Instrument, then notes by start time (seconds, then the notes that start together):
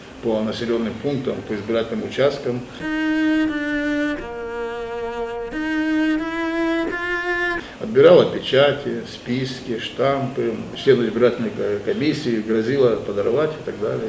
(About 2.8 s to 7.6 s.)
cello
2.80 D#4
3.48 D4
4.19 A#3
5.52 D#4
6.18 E4
6.90 F4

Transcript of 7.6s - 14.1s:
отбирала печати, списки, штампы, члену избирательной ко- комиссии, грозила подорвать и так далее.